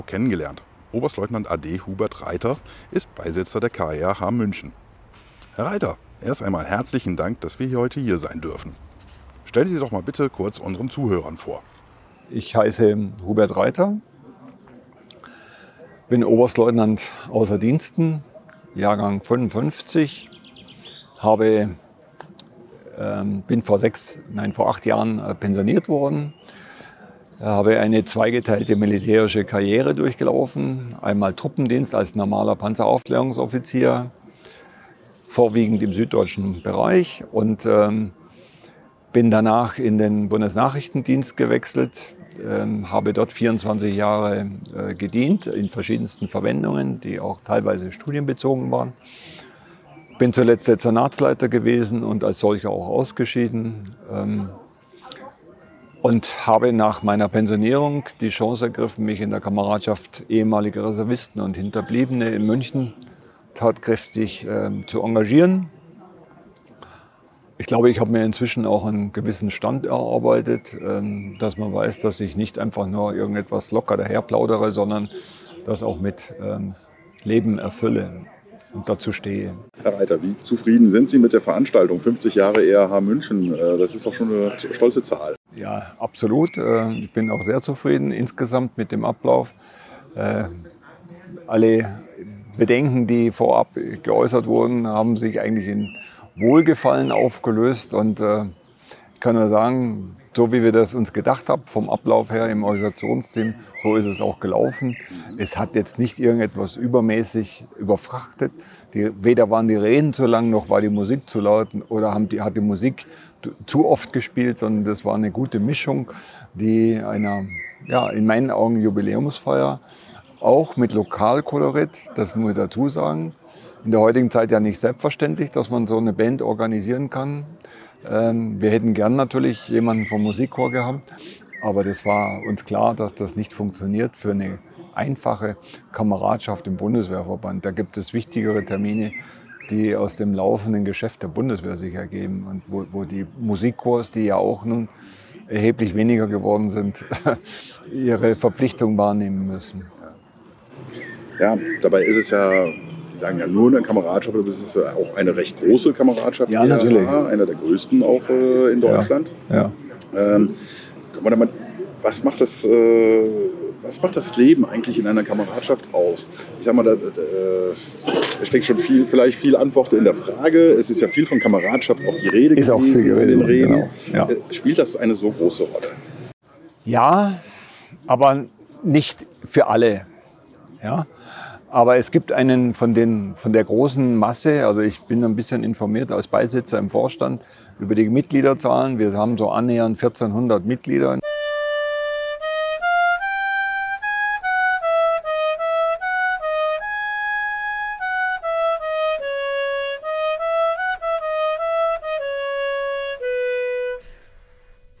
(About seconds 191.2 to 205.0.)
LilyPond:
\new Staff \with { instrumentName = "clarinet" } { \time 4/4 \tempo 4 = 150 d''2. dis''4 | f''4 g''2 gis''4 | fis''4 e''4 dis''4 e''4 | fis''4 dis''4 gis''2~ |
gis''4 fis''4 e''4 dis''4 | cis''2 dis''4 e''4 | fis''8 e''8 dis''4 e''4 dis''8 cis''8~ | cis''2 b'2 | }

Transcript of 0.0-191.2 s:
kennengelernt. Oberstleutnant AD Hubert Reiter ist Beisitzer der KRH München. Herr Reiter, erst einmal herzlichen Dank, dass wir hier heute hier sein dürfen. Stellen Sie doch mal bitte kurz unseren Zuhörern vor. Ich heiße Hubert Reiter, bin Oberstleutnant außer Diensten, Jahrgang 55, habe, ähm, bin vor sechs, nein, vor acht Jahren äh, pensioniert worden, habe eine zweigeteilte militärische Karriere durchgelaufen. Einmal Truppendienst als normaler Panzeraufklärungsoffizier, vorwiegend im süddeutschen Bereich und ähm, bin danach in den Bundesnachrichtendienst gewechselt, ähm, habe dort 24 Jahre äh, gedient in verschiedensten Verwendungen, die auch teilweise studienbezogen waren. Bin zuletzt Dezernatsleiter gewesen und als solcher auch ausgeschieden. Ähm, und habe nach meiner Pensionierung die Chance ergriffen, mich in der Kameradschaft ehemaliger Reservisten und Hinterbliebene in München tatkräftig äh, zu engagieren. Ich glaube, ich habe mir inzwischen auch einen gewissen Stand erarbeitet, ähm, dass man weiß, dass ich nicht einfach nur irgendetwas locker daherplaudere, sondern das auch mit ähm, Leben erfülle und dazu stehe. Herr Reiter, wie zufrieden sind Sie mit der Veranstaltung? 50 Jahre ERH München, äh, das ist doch schon eine stolze Zahl. Ja, absolut. Äh, ich bin auch sehr zufrieden insgesamt mit dem Ablauf. Äh, alle Bedenken, die vorab geäußert wurden, haben sich eigentlich in Wohlgefallen aufgelöst. Und äh, ich kann nur sagen, so wie wir das uns gedacht haben, vom Ablauf her im Organisationsteam, so ist es auch gelaufen. Es hat jetzt nicht irgendetwas übermäßig überfrachtet. Die, weder waren die Reden zu lang, noch war die Musik zu laut oder haben die, hat die Musik zu oft gespielt, sondern das war eine gute Mischung, die einer, ja, in meinen Augen Jubiläumsfeier, auch mit Lokalkolorit, das muss ich dazu sagen, in der heutigen Zeit ja nicht selbstverständlich, dass man so eine Band organisieren kann. Ähm, wir hätten gern natürlich jemanden vom Musikchor gehabt, aber das war uns klar, dass das nicht funktioniert für eine einfache Kameradschaft im Bundeswehrverband. Da gibt es wichtigere Termine, die aus dem laufenden Geschäft der Bundeswehr sich ergeben und wo, wo die Musikchors, die ja auch nun erheblich weniger geworden sind, ihre Verpflichtung wahrnehmen müssen. Ja, dabei ist es ja Sie sagen ja nur eine Kameradschaft, aber das ist auch eine recht große Kameradschaft. Ja, natürlich. Einer der größten auch äh, in Deutschland. Ja. ja. Ähm, mal, was, macht das, äh, was macht das Leben eigentlich in einer Kameradschaft aus? Ich sag mal, da, da, steckt schon viel, vielleicht viel Antwort in der Frage. Es ist ja viel von Kameradschaft auch die Rede ist gewesen auch viel in den Reden. Genau. Ja. Äh, spielt das eine so große Rolle? Ja, aber nicht für alle. Ja? Aber es gibt einen von, den, von der großen Masse, also ich bin ein bisschen informiert als Beisitzer im Vorstand über die Mitgliederzahlen. Wir haben so annähernd 1400 Mitglieder in